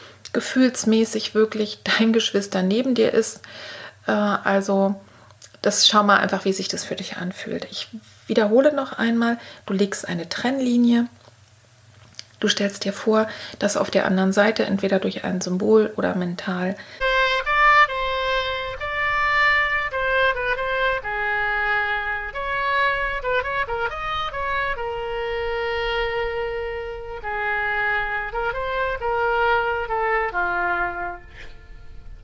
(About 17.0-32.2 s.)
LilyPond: \new Staff \with { instrumentName = "oboe" } { \time 4/4 \tempo 4 = 135 c''4 d''4 c''2 | d''2~ d''8 c''4 b'8 | c''4 gis'2. | cis''2 b'8 cis''8 ais'8 dis''8~ |
dis''8 cis''4 ais'2~ ais'8~ | ais'2. gis'4~ | gis'4. ais'8 c''4 ais'4~ | ais'4 a'4 f'2 | }